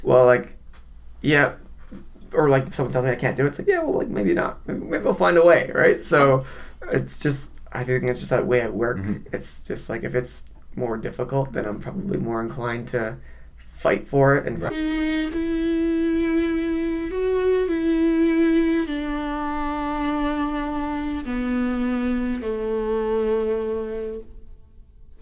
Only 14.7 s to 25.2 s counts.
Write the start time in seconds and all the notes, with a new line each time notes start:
14.70 D#4
15.33 E4
17.11 F#4
17.68 E4
18.87 D4
21.25 B3
22.41 A3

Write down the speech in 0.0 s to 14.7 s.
well, like, yeah, or like if someone tells me I can't do it, it's like, yeah, well, like maybe not, maybe, maybe we'll find a way, right? So it's just I think it's just that way at work. Mm-hmm. It's just like if it's more difficult, then I'm probably more inclined to fight for it and Right.